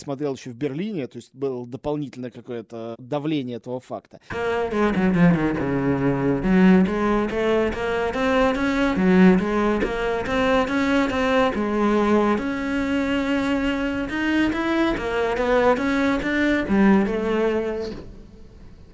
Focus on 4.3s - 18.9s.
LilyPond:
\new Staff \with { instrumentName = "cello" } { \time 4/4 \tempo 4 = 141 ais4 gis8 fis8 f8 dis8 cis4~ | cis4 fis4 gis4 a4 | ais4 c'4 cis'4 fis4 | gis4 ais4 c'4 cis'4 |
c'4 gis2 cis'4~ | cis'2. dis'4 | e'4 ais4 b4 cis'4 | d'4 g4 a2 | }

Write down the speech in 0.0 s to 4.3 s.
смотрел еще в Берлине, то есть было дополнительное какое-то давление этого факта.